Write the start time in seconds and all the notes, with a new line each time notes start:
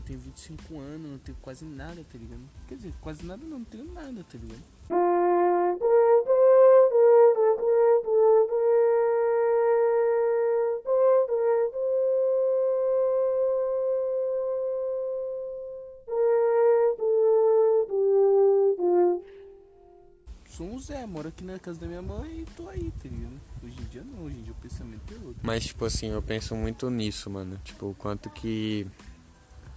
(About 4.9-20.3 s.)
4.90 F4
5.80 A#4
6.26 C5
6.90 A#4
7.35 A4
7.59 A#4
8.03 A4
8.48 A#4
10.85 C5
11.28 A#4
11.72 C5
16.07 A#4
16.99 A4
17.88 G4
18.77 F4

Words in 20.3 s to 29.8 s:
Sou um Zé, moro aqui na casa da minha mãe e tô aí, tá ligado? Hoje em dia não, hoje em dia o pensamento é outro. Mas, tipo assim, eu penso muito nisso, mano. Tipo, o quanto que.